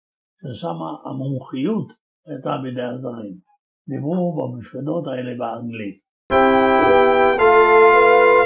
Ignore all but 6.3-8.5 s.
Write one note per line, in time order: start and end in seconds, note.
6.30 6.82 C4
6.30 7.37 E4
6.30 7.37 G4
6.30 7.38 G5
6.86 7.40 B3
7.37 8.46 A3
7.37 8.46 F4
7.37 7.92 A4
7.37 8.46 F5
7.92 8.46 B4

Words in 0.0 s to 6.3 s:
ששם המומחיות הייתה בידי הזרים. דיברו במפקדות האלה באנגלית,